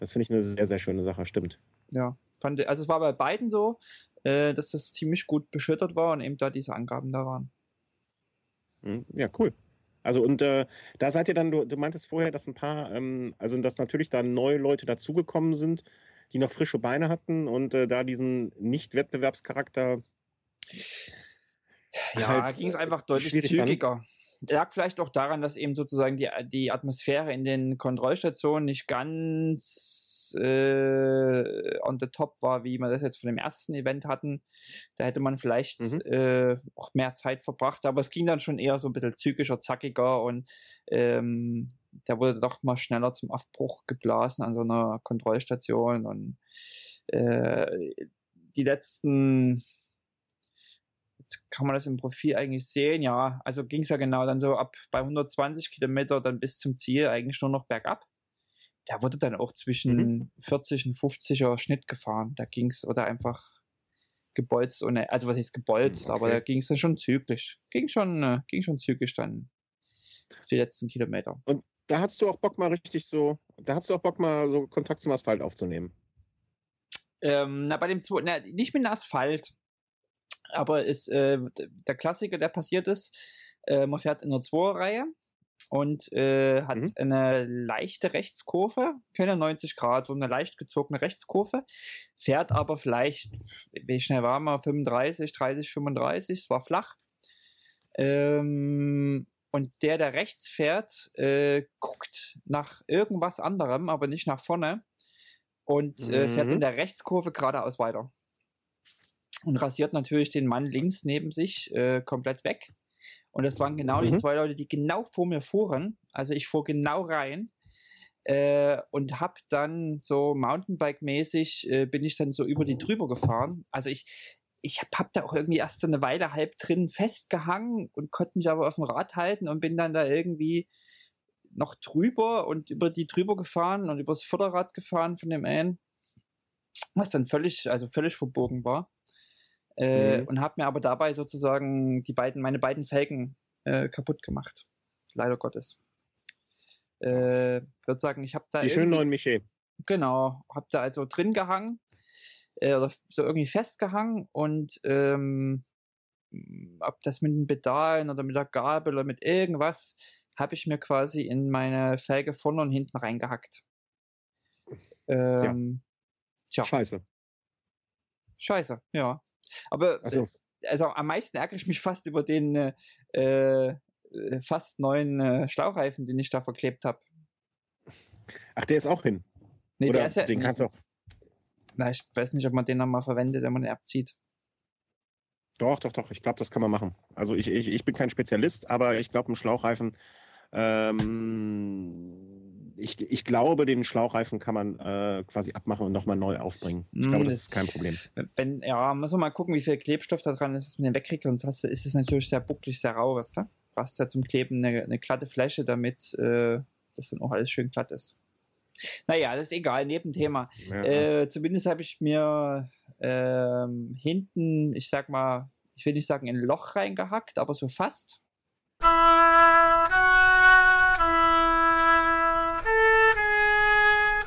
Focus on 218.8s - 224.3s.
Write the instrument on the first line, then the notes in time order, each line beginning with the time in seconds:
oboe
218.82 E4
219.89 F#4
220.98 E4
222.65 A4
223.15 G#4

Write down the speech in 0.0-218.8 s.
Das finde ich eine sehr, sehr schöne Sache, stimmt. Ja, fand, also es war bei beiden so, äh, dass das ziemlich gut beschüttert war und eben da diese Angaben da waren. Hm, ja, cool. Also und äh, da seid ihr dann, du, du meintest vorher, dass ein paar, ähm, also dass natürlich da neue Leute dazugekommen sind, die noch frische Beine hatten und äh, da diesen Nicht-Wettbewerbscharakter ja, halt ging es einfach deutlich zügiger. Lag vielleicht auch daran, dass eben sozusagen die, die Atmosphäre in den Kontrollstationen nicht ganz äh, on the top war, wie wir das jetzt von dem ersten Event hatten. Da hätte man vielleicht mhm. äh, auch mehr Zeit verbracht, aber es ging dann schon eher so ein bisschen zügiger, zackiger und ähm, der wurde doch mal schneller zum Aufbruch geblasen an so einer Kontrollstation und äh, die letzten kann man das im Profil eigentlich sehen, ja. Also ging es ja genau dann so ab bei 120 Kilometer dann bis zum Ziel eigentlich nur noch bergab. Da wurde dann auch zwischen mhm. 40 und 50er Schnitt gefahren. Da ging es oder einfach gebolzt ohne, also was heißt gebolzt, okay. aber da ging es dann schon zügig. Ging schon, äh, ging schon zügig dann für die letzten Kilometer. Und da hast du auch Bock mal richtig so, da hast du auch Bock mal so Kontakt zum Asphalt aufzunehmen. Ähm, na, bei dem, na, nicht mit dem Asphalt aber ist äh, der Klassiker, der passiert ist, äh, man fährt in einer Zweierreihe und äh, hat mhm. eine leichte Rechtskurve, keine 90 Grad, so eine leicht gezogene Rechtskurve, fährt aber vielleicht, wie schnell war man, 35, 30, 35, es war flach. Ähm, und der, der rechts fährt, äh, guckt nach irgendwas anderem, aber nicht nach vorne und äh, fährt in mhm. der Rechtskurve geradeaus weiter und rasiert natürlich den Mann links neben sich äh, komplett weg. Und das waren genau mhm. die zwei Leute, die genau vor mir fuhren. Also ich fuhr genau rein äh, und hab dann so Mountainbike-mäßig äh, bin ich dann so über die drüber gefahren. Also ich ich hab, hab da auch irgendwie erst so eine Weile halb drin festgehangen und konnte mich aber auf dem Rad halten und bin dann da irgendwie noch drüber und über die drüber gefahren und übers Vorderrad gefahren von dem einen, was dann völlig, also völlig verbogen war. Äh, mhm. Und habe mir aber dabei sozusagen die beiden, meine beiden Felgen äh, kaputt gemacht. Leider Gottes. Äh, würde sagen, ich habe da. Die schönen neuen Miché. Genau, habe da also drin gehangen äh, oder so irgendwie festgehangen und ähm, ob das mit den Pedalen oder mit der Gabel oder mit irgendwas, habe ich mir quasi in meine Felge vorne und hinten reingehackt. Ähm, ja. Tja. Scheiße. Scheiße, ja. Aber also. also am meisten ärgere ich mich fast über den äh, äh, fast neuen äh, Schlauchreifen, den ich da verklebt habe. Ach, der ist auch hin. Nee, Oder der ist ja, den kannst du auch. Na, ich weiß nicht, ob man den nochmal verwendet, wenn man den abzieht. Doch, doch, doch. Ich glaube, das kann man machen. Also ich, ich, ich bin kein Spezialist, aber ich glaube, ein Schlauchreifen ähm, ich, ich glaube, den Schlauchreifen kann man äh, quasi abmachen und nochmal neu aufbringen. Ich glaube, das, das, ist kein Problem. Wenn, ja, muss man mal gucken, wie viel Klebstoff da dran ist, dass man den wegkriegt. Sonst hast ist es natürlich sehr bucklig, sehr rau, du? Du brauchst ja zum Kleben eine, eine glatte Fläche, damit äh, das dann auch alles schön glatt ist. Naja, das ist egal, Nebenthema. Ja. Äh, zumindest habe ich mir ähm, hinten, ich sag mal, ich will nicht sagen, ein Loch reingehackt, aber so fast.